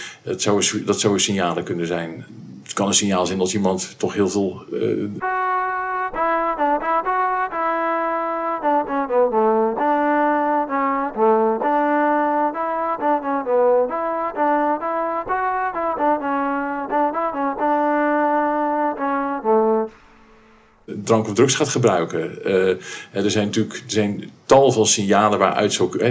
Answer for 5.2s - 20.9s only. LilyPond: \new Staff \with { instrumentName = "trombone" } { \time 4/4 \tempo 4 = 131 fis'2 e'4 d'8 e'8 | fis'4 e'2~ e'8 d'8 | cis'8 b8 a4 d'2 | cis'4 a4 d'2 |
e'4 d'8 cis'8 b4 e'4 | d'4 e'4 fis'4 e'8 d'8 | cis'4. d'8 e'8 cis'8 d'4~ | d'2 cis'4 a4 | }